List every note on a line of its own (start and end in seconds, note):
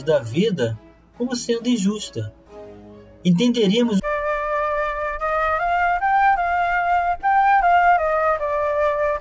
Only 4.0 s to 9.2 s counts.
4.02 5.19 D5
5.19 5.59 D#5
5.59 5.99 F5
6.00 6.36 G5
6.36 7.16 F5
7.22 7.62 G5
7.62 7.98 F5
7.98 8.38 D#5
8.39 9.19 D5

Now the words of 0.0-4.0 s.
da vida como sendo injusta. Entenderíamos